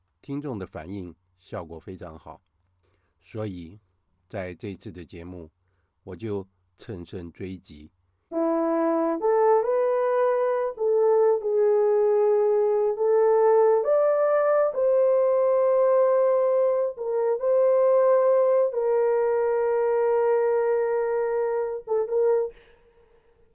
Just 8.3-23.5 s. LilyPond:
\new Staff \with { instrumentName = "horn" } { \time 4/4 \tempo 4 = 135 e'2 a'4 b'4~ | b'4. a'4. gis'4~ | gis'2~ gis'8 a'4.~ | a'8 d''2 c''4.~ |
c''2.~ c''8 ais'8~ | ais'8 c''2. ais'8~ | ais'1~ | ais'2~ ais'8 a'8 ais'4 | }